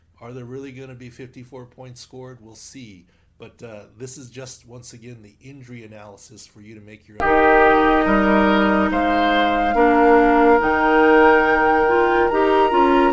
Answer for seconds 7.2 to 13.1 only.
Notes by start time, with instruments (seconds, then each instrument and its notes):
7.20 bassoon D#3, clarinet D#4, oboe G4, flute D#5
8.04 bassoon G3, oboe A#4
8.90 bassoon G#3, oboe C5, flute F5
9.74 bassoon A#3, clarinet D4, oboe A#4
10.59 bassoon D#3, clarinet D#4, flute G5
11.87 clarinet F4
12.29 bassoon D#4, clarinet G4, flute A#5
12.70 bassoon C#4, clarinet F4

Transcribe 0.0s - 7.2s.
Are there really going to be 54 points scored? We'll see. But uh, this is just once again the injury analysis for you to make your